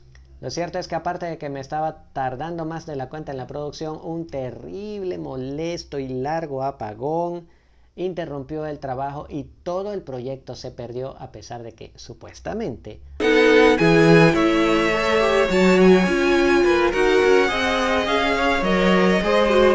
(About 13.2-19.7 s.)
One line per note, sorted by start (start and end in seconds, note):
13.20 13.77 B3
13.20 13.77 D#4
13.20 13.78 A4
13.20 13.77 F#5
13.77 14.34 E3
13.77 14.92 E4
13.77 14.32 G#4
13.77 14.34 G#5
14.32 15.48 A3
14.32 16.61 C#5
14.32 15.49 E5
14.93 15.19 A4
15.19 15.48 G4
15.48 16.06 F#3
15.48 16.05 F#4
15.48 15.79 A5
15.80 16.92 G#5
16.06 16.63 C#4
16.06 16.93 F4
16.63 16.93 A#3
16.63 16.90 B4
16.90 17.22 D#4
16.90 17.48 F#4
16.90 17.48 A#4
16.90 18.06 F#5
17.24 17.50 C#4
17.48 18.06 C4
17.48 18.62 G#4
17.48 18.34 D#5
18.06 18.62 C#4
18.06 18.63 F5
18.36 19.22 C#5
18.62 19.19 F#3
18.62 19.21 A#4
18.62 19.75 D#5
19.22 19.75 G#3
19.22 19.49 G#4
19.22 19.75 C5
19.49 19.75 F#4